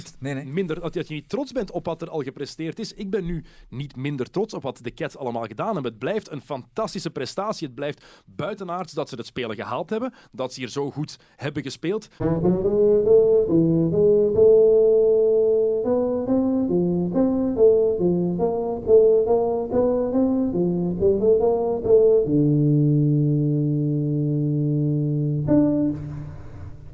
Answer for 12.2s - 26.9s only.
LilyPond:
\new Staff \with { instrumentName = "tuba" } { \time 4/4 \tempo 4 = 140 e8 fis8 gis4 a4 e4 | gis4 a2.~ | a8 b4 c'4 f4 c'8~ | c'8 a4 f4 ais4 a8~ |
a8 ais4 b4 c'4 f8~ | f8 g8 a8 ais4 a4 d8~ | d1~ | d2. d'4 | }